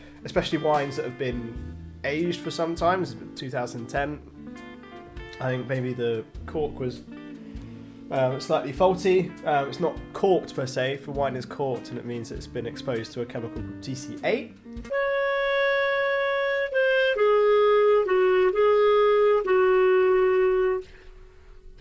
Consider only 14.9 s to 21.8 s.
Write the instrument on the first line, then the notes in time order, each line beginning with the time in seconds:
clarinet
14.90 C#5
16.71 C5
17.16 G#4
18.05 F#4
18.52 G#4
19.44 F#4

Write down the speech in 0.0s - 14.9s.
especially wines that have been aged for some time. 2010. I think maybe the cork was um, slightly faulty. Um, it's not corked per se. For wine is corked, and it means it's been exposed to a chemical called TCA.